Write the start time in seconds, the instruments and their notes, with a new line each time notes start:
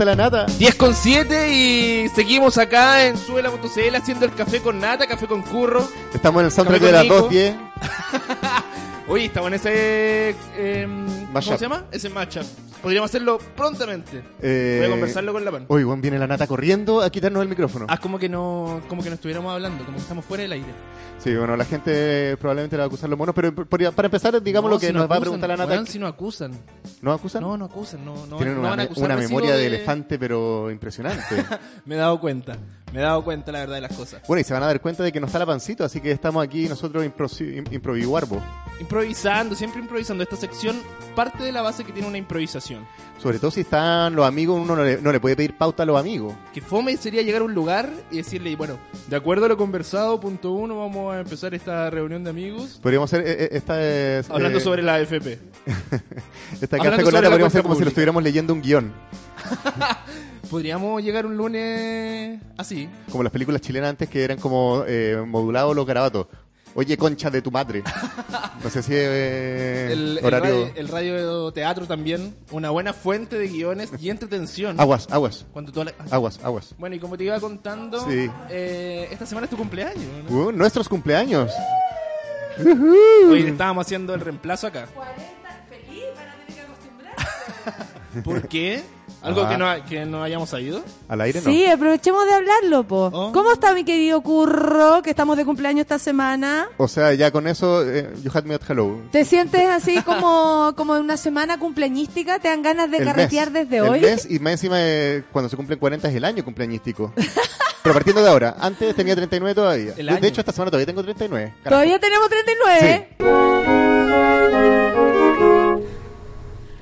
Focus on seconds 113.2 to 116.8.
113.20 tuba A#3, saxophone C#4, violin F#4, trumpet F#5
113.62 tuba C4, saxophone D#4, violin G#4
114.06 saxophone C#4, tuba C#4, trumpet F5
114.48 tuba G#3, saxophone C4, trumpet D#5
114.92 tuba A#3, saxophone C#4, trumpet C#5
115.12 saxophone D#4, violin G4
115.35 tuba G#3, saxophone F4, violin G#4